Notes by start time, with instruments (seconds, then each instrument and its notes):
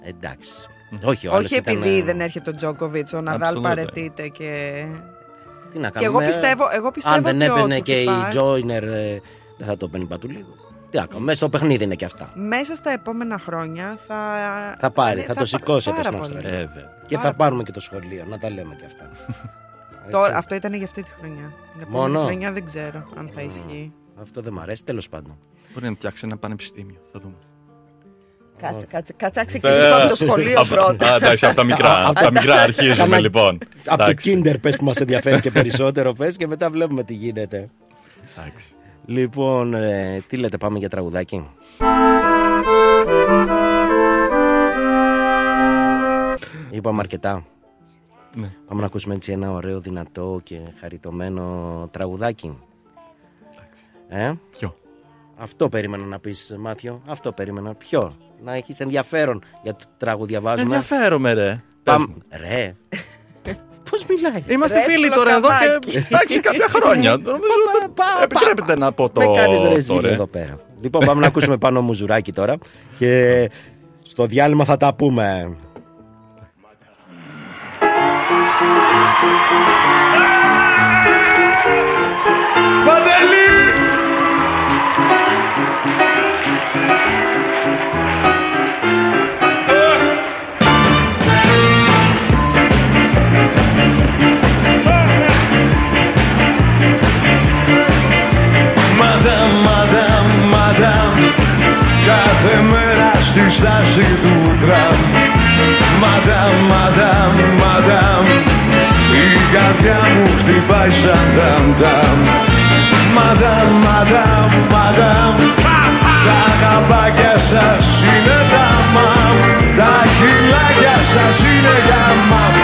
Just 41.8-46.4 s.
41.80 bassoon A3, clarinet C4, oboe E4, flute A4
42.21 bassoon G#3, clarinet E4, flute B4
42.62 bassoon A3, clarinet A4, oboe C5, flute C5
43.04 bassoon E3, clarinet G4, oboe B4, flute D5
43.25 bassoon G3, clarinet F4, oboe A4
43.46 bassoon G#3, clarinet E4, oboe B4, flute E5
43.87 bassoon A3, oboe A4, flute C5
44.27 bassoon B3, clarinet D4, oboe G4, flute D5
44.71 clarinet C4, bassoon C4, flute D#5
45.55 bassoon C3
45.98 bassoon C4